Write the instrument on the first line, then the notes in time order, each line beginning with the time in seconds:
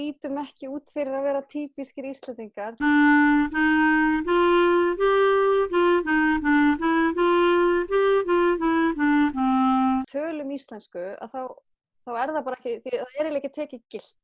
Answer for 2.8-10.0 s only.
clarinet
2.80 D4
3.51 D#4
4.24 F4
4.97 G4
5.69 F4
6.03 D#4
6.40 D4
6.78 E4
7.13 F4
7.88 G4
8.24 F4
8.57 E4
8.94 D4
9.32 C4